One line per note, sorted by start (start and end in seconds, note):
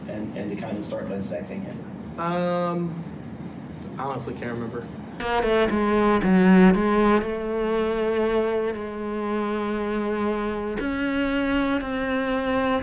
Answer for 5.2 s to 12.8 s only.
5.20 5.43 A#3
5.43 5.68 A3
5.70 6.21 G#3
6.23 6.74 F#3
6.74 7.22 G#3
7.22 8.74 A3
8.74 10.77 G#3
10.79 11.81 C#4
11.81 12.82 C4